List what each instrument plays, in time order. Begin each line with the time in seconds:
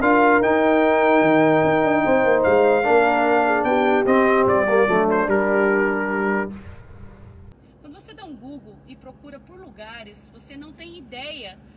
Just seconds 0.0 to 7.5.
0.00 tuba D4, trombone F4, horn A#4, trumpet F5
0.41 tuba D#4, trombone D#4, trumpet G5
1.21 tuba D#3
1.64 tuba D#4
1.83 tuba D4
2.03 tuba C4, horn C5
2.24 tuba A#3
2.43 tuba G#3, trumpet F5
2.83 tuba A#3, trombone D4, horn A#4
3.45 horn G#4
3.64 tuba B3, horn G4, trumpet G5
4.05 tuba C4, trombone C4, trumpet D#5
4.46 tuba G3, trumpet D5
4.68 trombone A#3
4.87 tuba F#3, trombone A3, horn D4
5.10 trumpet C5
5.27 tuba G3, trombone G3, trumpet A#4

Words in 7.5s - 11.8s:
Quando você dá um Google e procura por lugares, você não tem ideia